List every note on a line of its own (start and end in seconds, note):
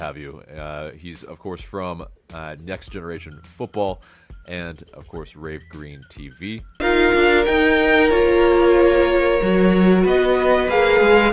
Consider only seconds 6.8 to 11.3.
6.80 7.13 D#4
6.80 7.45 F4
6.80 10.02 A#4
6.80 7.45 F5
7.14 7.46 D4
7.45 8.11 D#4
7.45 8.09 G5
8.09 9.40 A#3
8.09 9.40 F4
8.09 10.03 C#5
9.40 10.05 F#3
9.40 10.70 F#4
10.02 10.68 B3
10.02 11.31 B4
10.02 10.69 D#5
10.68 11.00 A#3
10.68 11.32 G#4
10.68 11.32 F5
11.00 11.32 G#3